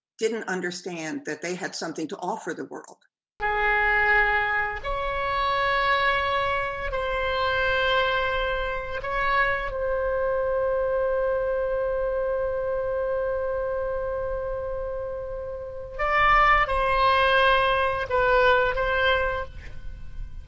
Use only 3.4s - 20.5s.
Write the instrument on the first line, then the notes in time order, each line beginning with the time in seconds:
oboe
3.40 G#4
4.83 C#5
6.91 C5
9.02 C#5
9.71 C5
15.98 D5
16.67 C5
18.09 B4
18.75 C5